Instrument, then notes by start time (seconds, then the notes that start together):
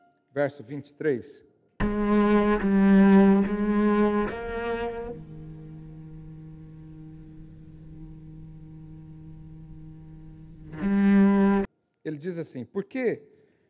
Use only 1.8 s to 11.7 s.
cello
1.80 G#3
2.60 G3
3.46 G#3
4.29 A#3
5.09 D#3
10.81 G3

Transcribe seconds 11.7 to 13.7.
Ele diz assim: Porque